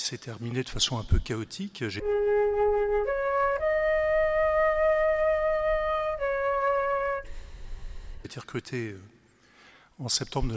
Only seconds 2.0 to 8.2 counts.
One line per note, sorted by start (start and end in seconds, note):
2.00 3.05 G#4
3.05 3.58 C#5
3.58 6.18 D#5
6.18 7.23 C#5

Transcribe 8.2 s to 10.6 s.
été recruté en septembre de